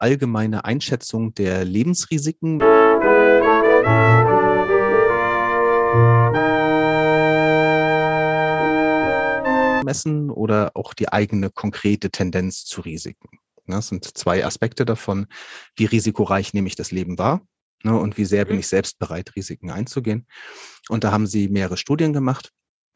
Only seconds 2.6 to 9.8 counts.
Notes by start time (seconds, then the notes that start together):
2.60 A3 C#4 E4 A4
3.00 G#3 B3 B4
3.41 A3 C#5
3.62 B3 D5
3.82 A2 C#4 A4 E5
4.05 A#2
4.26 F#3 D4 D5
4.66 G3 G4 A#4
4.90 A3
5.08 A#3 F4
5.92 A#2
6.30 D#3 D#4 G5
8.62 D#4
9.04 C#4
9.43 C4 C5 A5